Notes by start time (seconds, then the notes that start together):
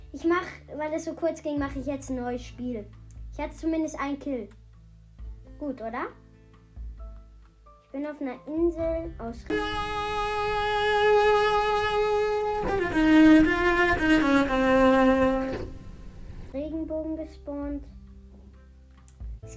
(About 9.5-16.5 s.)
9.50 G#4
12.68 G4
12.79 F4
12.92 D#4
13.45 F4
13.98 D#4
14.21 C#4
14.48 C4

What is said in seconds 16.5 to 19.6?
Regenbogen gespawnt. Es